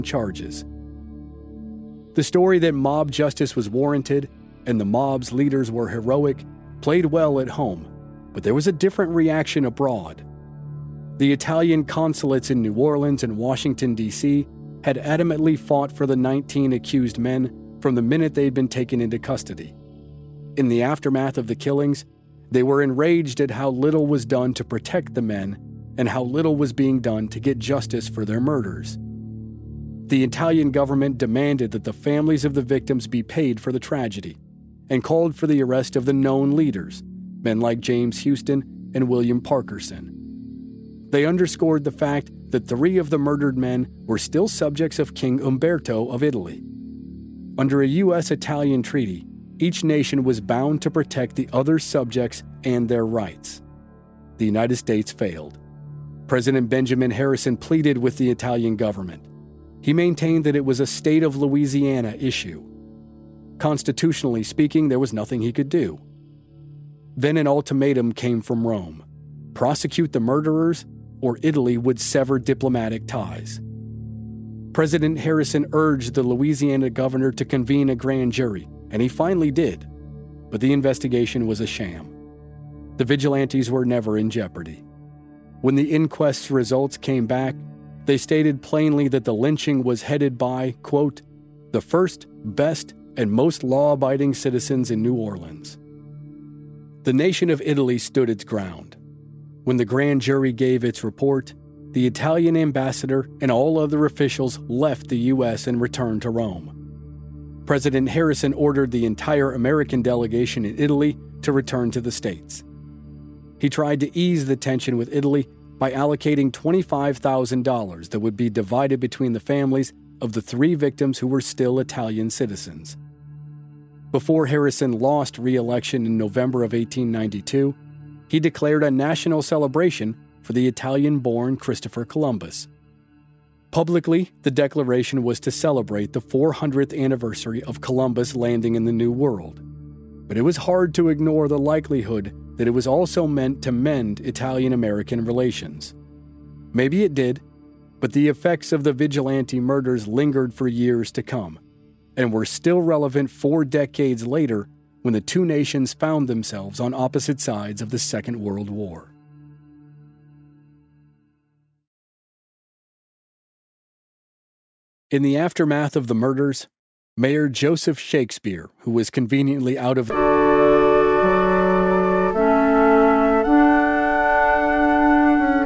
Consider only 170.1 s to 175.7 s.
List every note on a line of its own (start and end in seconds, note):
170.10 171.21 D3
170.10 172.34 F#4
170.10 175.66 A4
170.10 172.32 D5
171.21 172.32 F#3
172.33 173.44 A3
172.33 173.44 C#4
172.33 173.43 E5
173.43 175.66 D4
173.43 175.38 D4
173.43 175.65 F#5
175.38 175.66 C#4